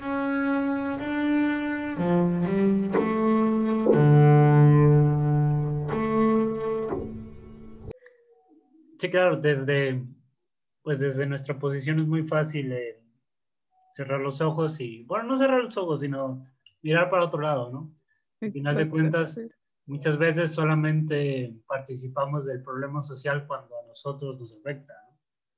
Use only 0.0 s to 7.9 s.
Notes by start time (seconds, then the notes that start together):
0.00 C#4
0.99 D4
1.97 F3
2.45 G3
2.97 A3
3.93 D3
5.92 A3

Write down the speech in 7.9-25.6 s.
Sí, claro, desde, pues desde nuestra posición es muy fácil eh, cerrar los ojos y, bueno, no cerrar los ojos, sino mirar para otro lado, ¿no? Al final de cuentas, muchas veces solamente participamos del problema social cuando a nosotros nos afecta.